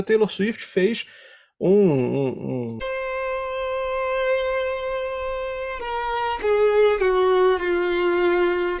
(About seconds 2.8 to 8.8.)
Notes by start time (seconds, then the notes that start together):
2.80 C5
5.79 A#4
6.42 G#4
7.01 F#4
7.59 F4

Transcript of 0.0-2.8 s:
Taylor Swift fez um, um,